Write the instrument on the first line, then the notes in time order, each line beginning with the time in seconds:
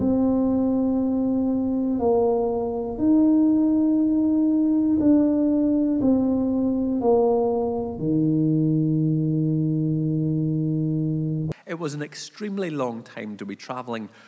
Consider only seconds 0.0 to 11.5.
tuba
0.00 C4
1.99 A#3
2.98 D#4
5.00 D4
6.00 C4
7.00 A#3
7.98 D#3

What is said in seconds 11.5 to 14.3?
It was an extremely long time to be travelling,